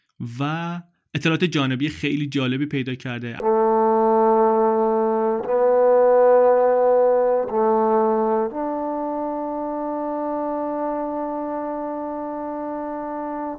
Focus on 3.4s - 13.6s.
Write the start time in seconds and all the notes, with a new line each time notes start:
3.40 A3
5.44 B3
7.49 A3
8.50 D4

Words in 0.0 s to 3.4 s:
و اطلاعات جانبی خیلی جالبی پیدا کرده.